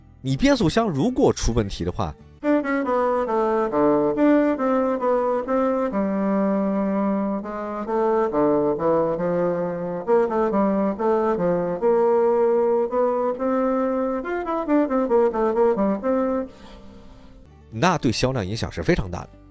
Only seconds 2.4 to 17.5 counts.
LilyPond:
\new Staff \with { instrumentName = "bassoon" } { \time 4/4 \tempo 4 = 137 d'8 cis'8 b4 a4 d4 | d'4 c'4 b4 c'4 | g2.~ g8 gis8~ | gis8 a4 d4 e4 f8~ |
f4. ais8 a8 g4 a8~ | a8 f4 ais2~ ais8 | b4 c'2 f'8 e'8 | d'8 c'8 ais8 a8 ais8 g8 c'4 | }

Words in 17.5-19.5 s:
那对销量影响是非常大的。